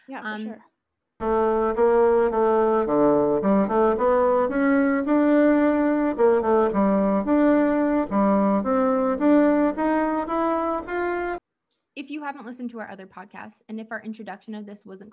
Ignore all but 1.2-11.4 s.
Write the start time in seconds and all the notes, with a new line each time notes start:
1.20 A3
1.75 A#3
2.30 A3
2.86 D3
3.41 G3
3.68 A3
3.97 B3
4.48 C#4
5.05 D4
6.17 A#3
6.41 A3
6.73 G3
7.24 D4
8.10 G3
8.63 C4
9.18 D4
9.76 D#4
10.27 E4
10.86 F4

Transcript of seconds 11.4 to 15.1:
If you haven't listened to our other podcasts, and if our introduction of this wasn't